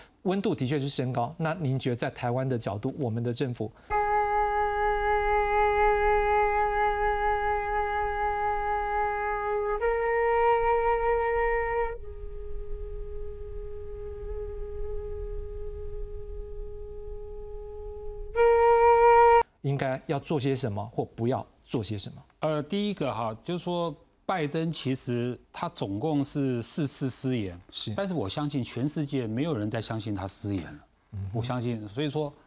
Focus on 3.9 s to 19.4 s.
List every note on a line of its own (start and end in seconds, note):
3.90 9.79 G#4
9.79 11.94 A#4
11.94 18.35 G#4
18.35 19.42 A#4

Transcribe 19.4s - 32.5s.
应该要做些什么，或不要做些什么？呃，第一个哈，就是说拜登其实他总共是四次失言，是，但是我相信全世界没有人再相信他失言了，我相信，所以说。